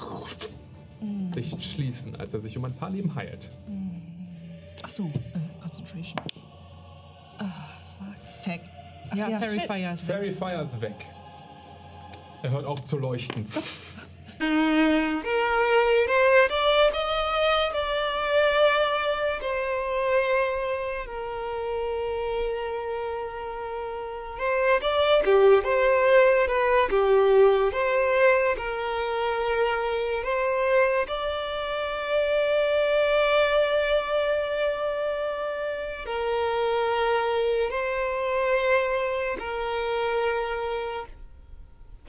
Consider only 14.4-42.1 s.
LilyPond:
\new Staff \with { instrumentName = "violin" } { \time 4/4 \tempo 4 = 72 dis'4 ais'4 c''8 d''8 dis''4 | d''2 c''2 | ais'1 | c''8 d''8 g'8 c''4 b'8 g'4 |
c''4 ais'2 c''4 | d''1~ | d''2 ais'2 | c''2 ais'2 | }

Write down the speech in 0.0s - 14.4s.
sich schließen, als er sich um ein paar Leben heilt. Achso, äh, Concentration. Ah, fuck. Ach, ja, ja, Fairy shit. Fire ist weg. Fairy Fire ist weg. Er hört auf zu leuchten.